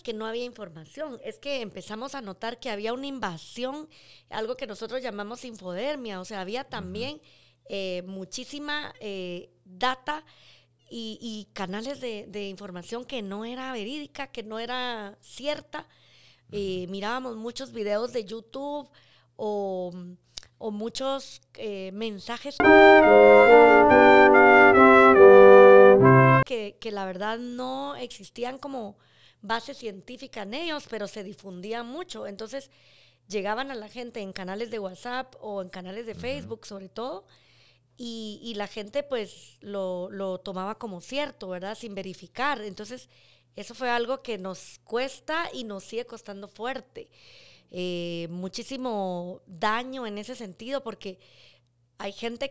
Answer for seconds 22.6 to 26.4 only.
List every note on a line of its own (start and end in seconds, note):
22.60 23.48 D#4
22.60 23.04 D#4
22.60 23.02 G4
22.60 23.02 G5
23.02 23.45 G#3
23.02 23.49 C5
23.02 23.86 F5
23.45 23.87 A#3
23.45 24.75 D4
23.45 23.67 A#4
23.67 23.88 G#4
23.89 24.74 B3
23.89 26.42 G4
23.89 24.31 G5
24.33 24.73 F5
24.73 25.16 C4
24.73 25.14 E5
25.14 25.99 G3
25.14 26.00 B3
25.14 25.98 D5
25.99 26.41 C3
25.99 26.42 E4
25.99 26.43 C5